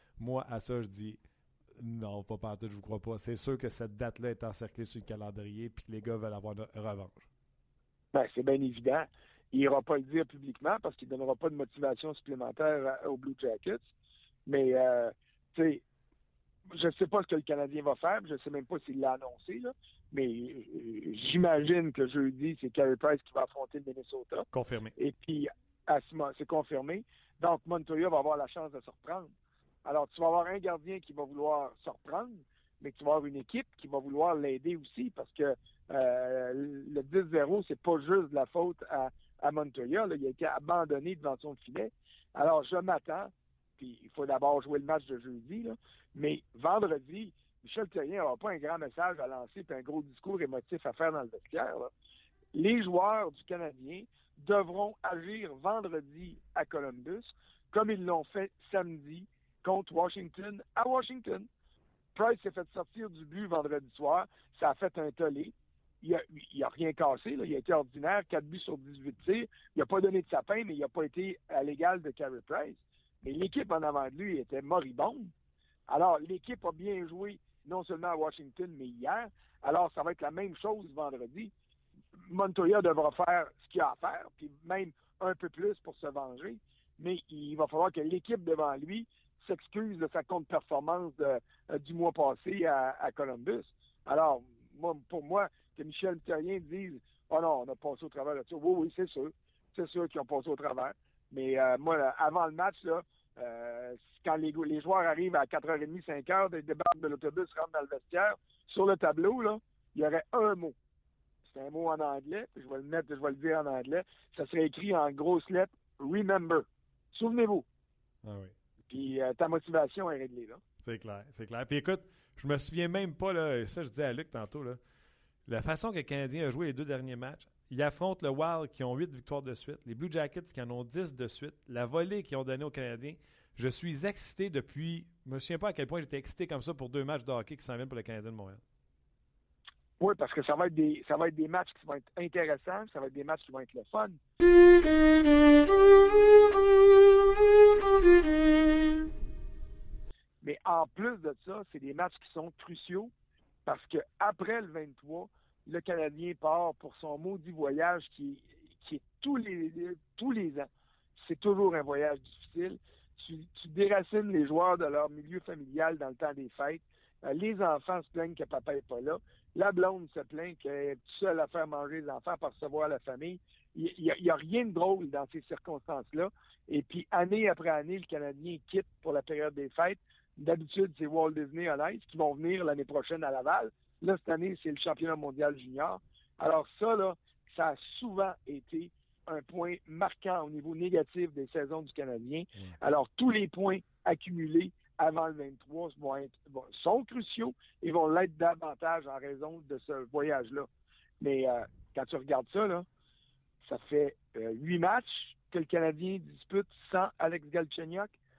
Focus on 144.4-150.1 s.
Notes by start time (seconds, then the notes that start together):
144.40 F4
144.84 D#4
145.24 D4
145.67 G4
146.09 G#4
146.52 G4
147.35 G#4
147.81 G4
148.02 F4
148.22 D#4